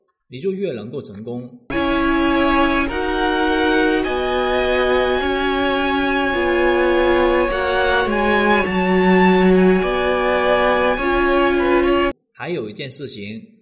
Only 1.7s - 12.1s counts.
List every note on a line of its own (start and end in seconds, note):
1.70 2.89 C#4
1.70 2.88 E4
1.70 2.85 C#5
1.70 2.86 G#5
2.87 4.04 D#4
2.87 6.33 F#4
2.87 4.02 A#4
2.87 4.04 F#5
4.04 5.19 B3
4.04 5.19 D#5
4.04 7.50 G#5
5.19 6.34 C#4
5.19 9.81 C#5
6.33 7.48 B3
6.33 7.48 F4
7.48 8.05 A#3
7.48 10.97 F#4
7.48 8.09 F#5
8.05 8.63 G#3
8.05 8.65 G#5
8.65 9.82 F#3
8.65 9.51 A5
9.54 12.12 G#5
9.81 10.97 B3
9.81 10.96 D5
10.97 12.12 C#4
10.97 12.12 F4
10.97 11.54 C#5
11.58 11.83 B4
11.83 12.12 C#5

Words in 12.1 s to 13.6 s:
还有一件事情，